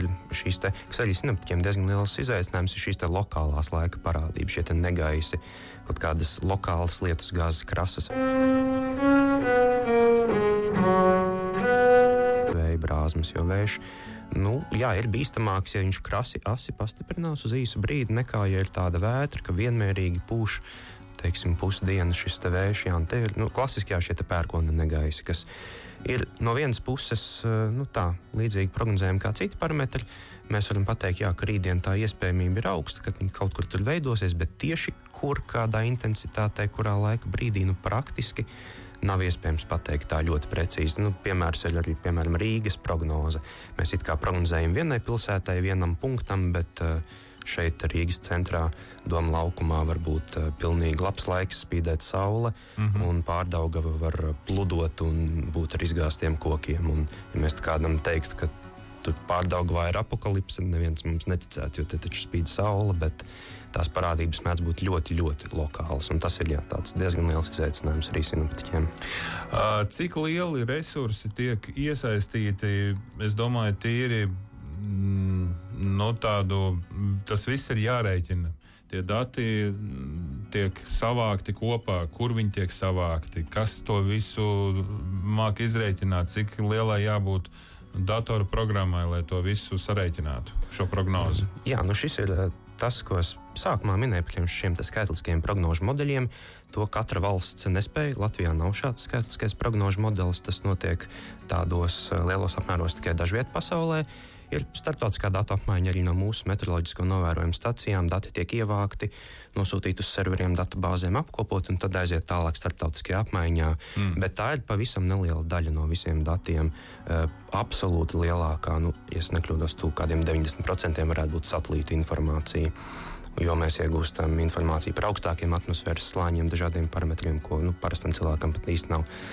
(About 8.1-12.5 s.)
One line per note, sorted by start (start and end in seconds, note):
8.10 8.97 C4
8.97 9.41 C#4
9.42 9.85 B3
9.85 10.29 A#3
10.31 10.76 G#3
10.76 11.60 F#3
11.60 12.48 B3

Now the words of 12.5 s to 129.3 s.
vēja brāzmas, jo vējš. Nu, jā, ir bīstamāks, ja viņš krasi asi pastiprinās uz īsu brīdi, nekā ja ir tāda vētra, ka vienmērīgi pūš teiksim, pusdienu šis te vējš, jā, un te ir nu, klasiskajā šie pērkona negaisi, kas ir no vienas puses nu, tā, līdzīgi prognozējumi kā citi parametri mēs varam pateikt, jā, ka rītdien tā iespējamība ir augsta, ka viņi kaut kur tur veidosies, bet tieši kur, kādā intensitātē, kurā laika brīdī, nu, praktiski nav iespējams pateikt tā ļoti precīzi. Nu, piemērs ir arī piemēram, Rīgas prognoze. Mēs it kā prognozējam vienai pilsētai, vienam punktam, bet uh, šeit Rīgas centrā, Doma laukumā, var būt uh, pilnīgi labs laiks, spīdēt saule, mm -hmm. un pārdaugava var pludot un būt ar izgāztiem kokiem. Un, ja mēs kādam teiktu, ka tur pārdaugavā ir apakalipse, neviens mums neticētu, jo te taču spīd saule. Tās parādības mēdz būt ļoti, ļoti lokālas. Tas ir jā, diezgan liels izaicinājums arī sinoptiķiem. Cik lieli resursi tiek iesaistīti? Es domāju, tīri mm, no tādu, tas viss ir jārēķina. Tie dati tiek savākti kopā, kur viņi tiek savākti, kas to visu māca izrēķināt, cik lielai jābūt uh, datoru programmai, lai to visu sareiķinātu, šo prognozi? Jā, nu šis ir eh, tas, ko es sākumā minēju par šiem skaitliskiem prognožu modeļiem. To katra valsts nespēja. Latvijā nav šāds skaitliskais prognožu modelis. Tas notiek tādos eh, lielos apmēros tikai dažviet pasaulē. Ir starptautiskā datu apmaiņa arī no mūsu meteoroloģisko novērojumu stacijām. Dati tiek ievākti, nosūtīti uz serveriem, datubāzēm apkopot un tad aiziet tālāk starptautiskajā apmaiņā. Mm. Bet tā ir pavisam neliela daļa no visiem datiem. Uh, absolūti lielākā, nu, ja nekļūdos, tūlīt kādiem 90% varētu būt satelīta informācija jo mēs iegūstam informāciju par augstākiem atmosfēras slāņiem, dažādiem parametriem, ko nu, parastam cilvēkam pat īsti nav